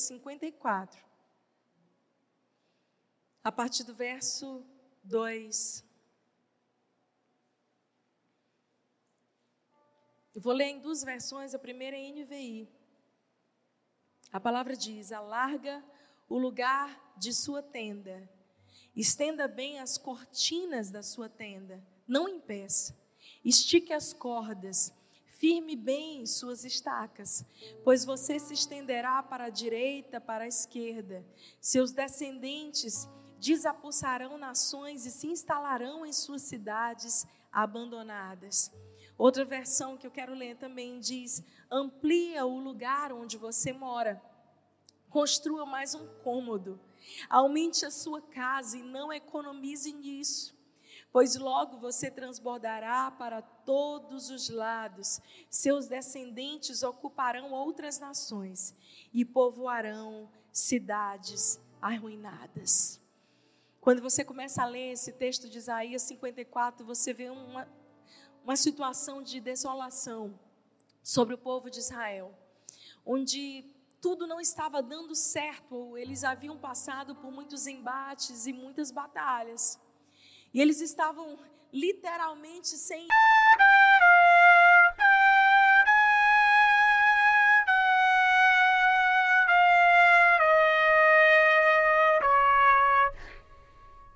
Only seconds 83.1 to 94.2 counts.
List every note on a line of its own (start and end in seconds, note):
83.10 83.55 A5
83.58 84.00 G5
84.00 84.91 F5
84.98 85.85 G5
85.85 87.66 G#5
87.66 89.48 F#5
89.48 90.39 F5
90.39 92.20 D#5
92.21 93.12 C#5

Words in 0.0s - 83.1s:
54. A partir do verso 2. Eu vou ler em duas versões, a primeira é NVI. A palavra diz: alarga o lugar de sua tenda, estenda bem as cortinas da sua tenda, não impeça, estique as cordas Firme bem suas estacas, pois você se estenderá para a direita, para a esquerda. Seus descendentes desapossarão nações e se instalarão em suas cidades abandonadas. Outra versão que eu quero ler também diz: amplia o lugar onde você mora, construa mais um cômodo, aumente a sua casa e não economize nisso pois logo você transbordará para todos os lados, seus descendentes ocuparão outras nações e povoarão cidades arruinadas. Quando você começa a ler esse texto de Isaías 54, você vê uma, uma situação de desolação sobre o povo de Israel, onde tudo não estava dando certo, eles haviam passado por muitos embates e muitas batalhas. E eles estavam literalmente sem